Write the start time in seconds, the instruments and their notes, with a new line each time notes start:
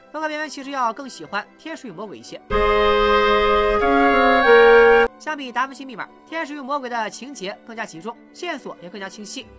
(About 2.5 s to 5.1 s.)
2.50 bassoon G#3, clarinet G#4, oboe C5, flute D#5
3.80 bassoon C#4, oboe C#5, flute F5
4.11 bassoon C4
4.42 bassoon A#3, clarinet A#4, flute G5